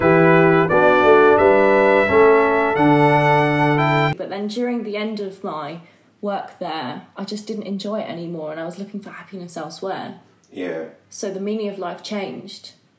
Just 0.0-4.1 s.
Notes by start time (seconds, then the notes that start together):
0.00 E3 E4 G4 B4
0.68 B3 D4 F#4 D5
1.03 A3
1.37 G3 B4 E5
2.06 A3 C#4 A4
2.75 D3 D4 F#5
3.77 E4 G5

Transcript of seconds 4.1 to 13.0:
But then during the end of my work there, I just didn't enjoy it anymore, and I was looking for happiness elsewhere. Yeah. So the meaning of life changed.